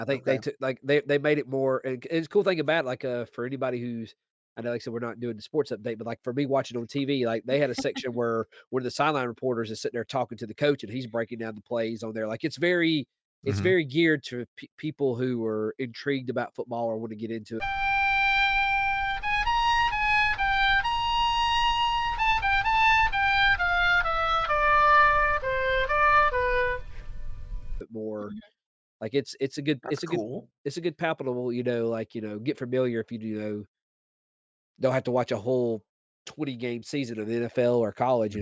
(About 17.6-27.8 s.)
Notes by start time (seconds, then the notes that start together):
17.60 G5
19.22 G#5
19.45 A#5
19.91 G#5
20.38 G5
20.83 A#5
22.17 A5
22.41 G5
22.63 A5
23.12 G5
23.58 F5
24.03 E5
24.48 D5
25.42 C5
25.87 D5
26.32 B4